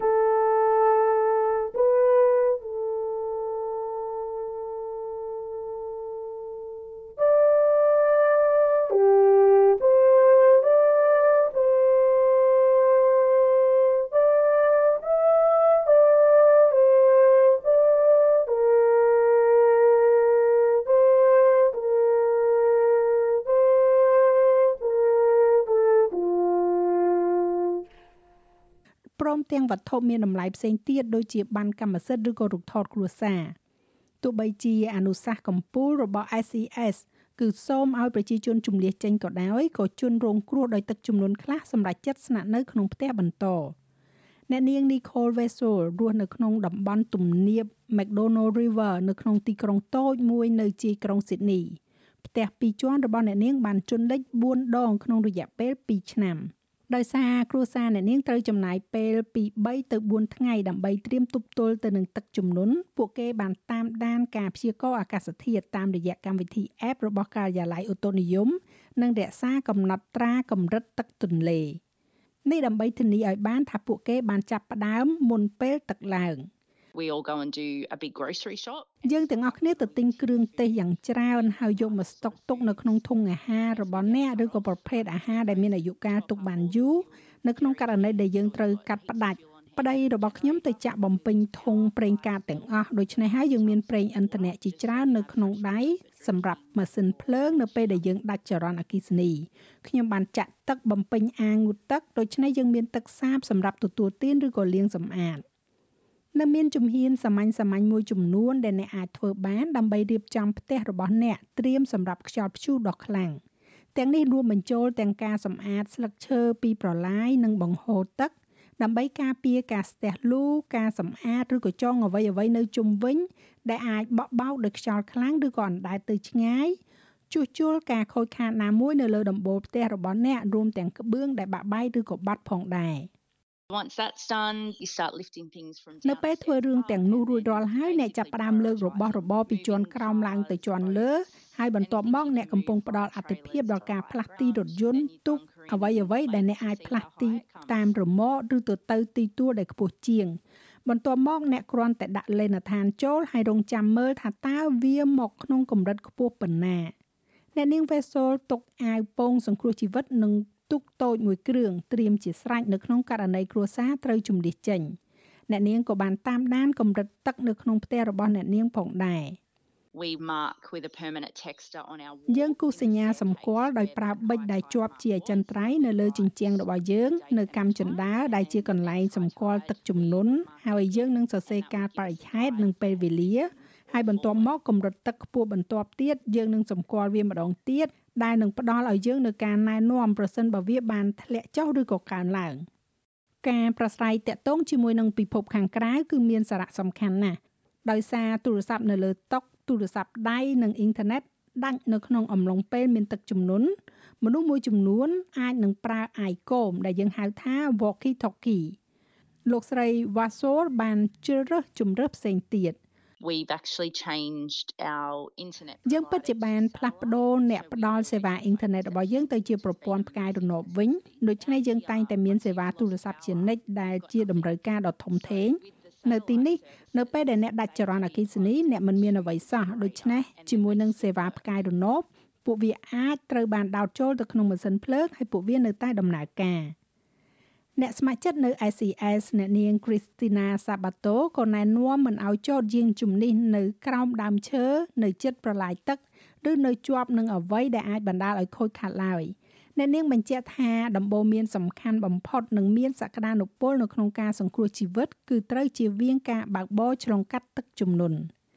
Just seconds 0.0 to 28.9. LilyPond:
\new Staff \with { instrumentName = "horn" } { \time 4/4 \tempo 4 = 69 a'2 b'4 a'4~ | a'1~ | a'16 d''2 g'4 c''8.~ | c''16 d''4 c''2~ c''8.~ |
c''16 d''4 e''4 d''4 c''8.~ | c''16 d''4 ais'2~ ais'8. | c''4 ais'2 c''4~ | c''8 ais'4 a'8 f'2 | }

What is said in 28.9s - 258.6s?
ព្រមទាំងវត្ថុមានតម្លៃផ្សេងទៀតដូចជាប័ណ្ណកម្មសិទ្ធិឬក៏រូបថតគ្រួសារ ទោះបីជាអនុសាសន៍កម្ពុជារបស់ SES គឺសូមឲ្យប្រជាជនជំនះចេញក៏ដោយក៏ជនរងគ្រោះដោយទឹកជំនន់ខ្លះសម្រាប់ចិត្តស្នាក់នៅក្នុងផ្ទះបន្ត អ្នកនាង Nicole Vessel រស់នៅក្នុងតំបន់ទំនាប McDonald River នៅក្នុងទីក្រុងតូចមួយនៅជាយក្រុង Sydney ផ្ទះពីរជាន់របស់អ្នកនាងបានជន់លិច4ដងក្នុងរយៈពេល2ឆ្នាំ ដោយសារគ្រួសារអ្នកនាងត្រូវចំណាយពេលពី3ទៅ4ថ្ងៃដើម្បីត្រៀមទប់ទល់ទៅនឹងទឹកជំនន់ពួកគេបានតាមដានការព្យាករណ៍អាកាសធាតុតាមរយៈកម្មវិធី App របស់ការិយាល័យអូតូនិយម និងរក្សាកំណត់ត្រាកម្រិតទឹកទន្លេ។នេះដើម្បីធានាឲ្យបានថាពួកគេបានចាប់ផ្ដើមមុនពេលទឹកឡើង we all go and do a big grocery shop យើងទាំងអស់គ្នាទៅទិញគ្រឿងទេសយ៉ាងច្រើនហើយយកមកស្តុកទុកនៅក្នុងធុងអាហាររបស់អ្នកឬក៏ប្រភេទអាហារដែលមានអាយុកាលទុកបានយូរនៅក្នុងករណីដែលយើងត្រូវកាត់ផ្ដាច់ប្តីរបស់ខ្ញុំទៅចាក់បំពេញធុងប្រេងកាតទាំងអស់ដូច្នេះហើយយើងមានប្រេងឥន្ធនៈជាច្រើននៅក្នុងដៃសម្រាប់ម៉ាស៊ីនភ្លើងនៅពេលដែលយើងដាច់ចរន្តអគ្គិសនីខ្ញុំបានចាក់ទឹកបំពេញអាងងូតទឹកដូច្នេះយើងមានទឹកសាបសម្រាប់ទទួលទានឬក៏លាងសម្អាតនៅមានជំហានសាមញ្ញសាមញ្ញមួយចំនួនដែលអ្នកអាចធ្វើបានដើម្បីរៀបចំផ្ទះរបស់អ្នកត្រៀមសម្រាប់ខ្យល់ព្យុះដ៏ខ្លាំងទាំងនេះរួមបញ្ចូលទាំងការសម្អាតស្លឹកឈើពីប្រឡាយនិងបង្ហូរទឹកដើម្បីការពារការស្ទះលូការសម្អាតឬក៏ចងអ្វីអ្វីនៅជុំវិញដែលអាចបក់បោកដោយខ្យល់ខ្លាំងឬក៏អណ្ដែតទៅឆ្ងាយជួសជុលការខូចខាតណាមួយនៅលើដំបូលផ្ទះរបស់អ្នករួមទាំងក្បឿងដែលបាក់បែកឬក៏បាត់ផងដែរ Once that's done you start lifting things from នៅពេលធ្វើរឿងទាំងនោះរួចរាល់ហើយអ្នកចាប់ផ្ដើមលើករបស់របរពីជាន់ក្រោមឡើងទៅជាន់លើ ហើយបន្ទាប់មកអ្នកកំពុងផ្ដល់អតិភិបដល់ការផ្លាស់ទីរថយន្តទូកអ្វីអ្វីដែលអ្នកអាចផ្លាស់ទីតាមរមាក់ឬទៅទៅទីទួលដែលខ្ពស់ជាងបន្ទាប់មកអ្នកគ្រាន់តែដាក់លេនដ្ឋានចូលហើយរងចាំមើលថាតើវាមកក្នុងកម្រិតខ្ពស់ប៉ុណ្ណាអ្នកនាងវេសូលទុកអាវពោងសង្គ្រោះជីវិតនិងទុកតូចមួយគ្រឿងត្រៀមជាស្រេចនៅក្នុងករណីគ្រួសារត្រូវជំនះចេញអ្នកនាងក៏បានតាមដានកម្រិតទឹកនៅក្នុងផ្ទះរបស់អ្នកនាងផងដែរ we mark with a permanent texter on our យើងគូសញ្ញាសម្គាល់ដោយប្រើប៊ិចដែលជាប់ជាអចិន្ត្រៃយ៍នៅលើជញ្ជាំងរបស់យើងនៅកម្មចន្ទាដែលជាកន្លែងសម្គាល់ទឹកជំនន់ ហើយយើងនឹងសរសេរការបរិច្ឆេទនិងពេលវេលាហហើយបន្ទាប់មកកម្រិតទឹកខ្ពស់បន្ទាប់ទៀតយើងនឹងសម្គាល់វាម្ដងទៀតដែលនឹងផ្ដល់ឲ្យយើងនូវការណែនាំប្រសិនបើវាបានធ្លាក់ចុះឬក៏កើនឡើងការប្រស្រ័យតាក់ទងជាមួយនឹងពិភពខាងក្រៅគឺមានសារៈសំខាន់ណាស់ដោយសារទូរស័ព្ទនៅលើតុទូរស័ព្ទដៃនិងអ៊ីនធឺណិតដាច់នៅក្នុងអំឡុងពេលមានទឹកជំនន់មនុស្សមួយចំនួន អាចនឹងប្រើ iCom ដែលយើងហៅថា walkie talkie លោកស្រី Wasol បានជ្រើសរើសជំរើសផ្សេងទៀត we've actually changed our internet យើងពិតជាបានផ្លាស់ប្ដូរអ្នកផ្ដល់សេវាអ៊ីនធឺណិតរបស់យើងទៅជាប្រព័ន្ធផ្កាយរណបវិញ ដូច្នេះយើងតែងតែមានសេវាទូរស័ព្ទជានិច្ចដែលជាតម្រូវការដ៏ធំធេងនៅទីនេះនៅពេលដែលអ្នកដាច់ចរន្តអគ្គិសនីអ្នកមិនមានអ្វីសោះដូច្នេះជាមួយនឹងសេវាផ្កាយរណបពួកវាអាចត្រូវបានដោតចូលទៅក្នុងម៉ាស៊ីនភ្លើងហើយពួកវានៅតែដំណើរការ អ្នកស្ម័គ្រចិត្តនៅ SCS អ្នកនាង Christina Sabato ក៏ណែនាំមិនឲ្យចោតយានជំនិះនៅក្រោមដើមឈើ នៅជិតប្រឡាយទឹកឬនៅជាប់នឹងអ្វីដែលអាចបណ្ដាលឲ្យខូចខាតឡើយអ្នកនាងបញ្ជាក់ថាដំបូន្មានសំខាន់បំផុតនិងមានសក្តានុពលនៅក្នុងការសង្គ្រោះជីវិតគឺត្រូវជៀសវាងការបើកបរឆ្លងកាត់ទឹកជំនន់